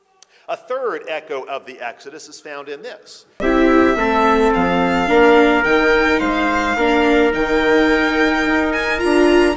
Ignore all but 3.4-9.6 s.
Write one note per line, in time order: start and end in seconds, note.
3.40 3.95 C4
3.40 3.96 E4
3.40 3.97 G4
3.40 4.53 E5
3.95 4.51 A3
3.95 5.07 C4
3.95 5.09 A4
4.53 5.09 F3
4.53 5.63 F5
5.07 5.64 A#3
5.07 5.63 D4
5.07 6.19 A#4
5.63 6.20 D#3
5.63 6.77 D#4
5.63 6.19 G5
6.19 6.76 G#3
6.19 6.76 C5
6.19 7.31 F5
6.76 7.32 A#3
6.76 7.32 D4
6.76 9.56 A#4
7.32 8.45 D#3
7.32 8.98 D#4
7.32 8.72 G5
8.45 9.01 D#4
8.72 8.99 G#5
8.98 9.56 D4
8.98 9.54 F4
8.98 9.55 A#5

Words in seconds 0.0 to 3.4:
A third echo of the Exodus is found in this.